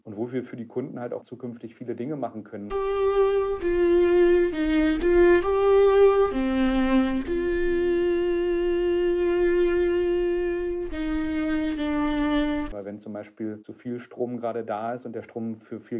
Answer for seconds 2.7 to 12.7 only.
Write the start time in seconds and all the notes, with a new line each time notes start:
2.70 G4
3.61 F4
4.52 D#4
5.01 F4
5.42 G4
6.31 C4
7.27 F4
10.91 D#4
11.77 D4